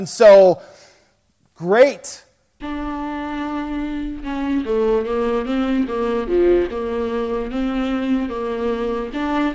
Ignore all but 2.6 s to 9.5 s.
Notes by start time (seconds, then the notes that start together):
2.61 D4
4.23 C#4
4.65 A3
5.06 A#3
5.45 C4
5.88 A#3
6.27 F3
6.70 A#3
7.51 C4
8.29 A#3
9.13 D4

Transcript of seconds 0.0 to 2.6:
And so, great,